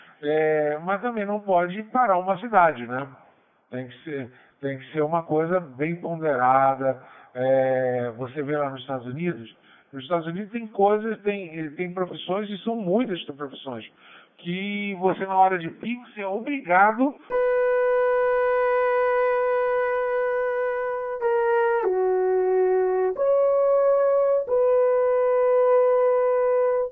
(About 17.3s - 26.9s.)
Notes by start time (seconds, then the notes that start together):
17.30 B4
21.20 A#4
21.84 F#4
23.15 C#5
24.47 B4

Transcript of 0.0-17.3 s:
é, mas também não pode parar uma cidade, né? Tem que ser, tem que ser uma coisa bem ponderada. É, você vê lá nos Estados Unidos, nos Estados Unidos tem coisas, tem, tem profissões e são muitas profissões que você na hora de pico você é obrigado